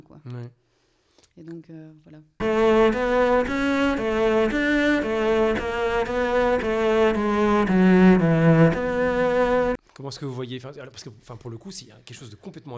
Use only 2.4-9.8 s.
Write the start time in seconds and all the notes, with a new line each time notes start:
2.40 A3
2.93 B3
3.47 C#4
3.97 A3
4.51 D4
5.02 A3
5.58 A#3
6.06 B3
6.62 A3
7.14 G#3
7.68 F#3
8.19 E3
8.73 B3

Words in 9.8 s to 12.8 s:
Comment est-ce que vous voyez Parce que, pour le coup, c'est quelque chose de complètement